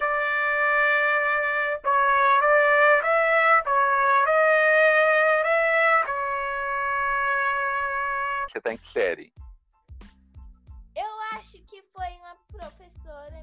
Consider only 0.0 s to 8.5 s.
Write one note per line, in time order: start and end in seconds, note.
0.00 1.80 D5
1.84 2.41 C#5
2.41 3.01 D5
3.02 3.63 E5
3.65 4.26 C#5
4.26 5.43 D#5
5.43 6.04 E5
6.06 8.48 C#5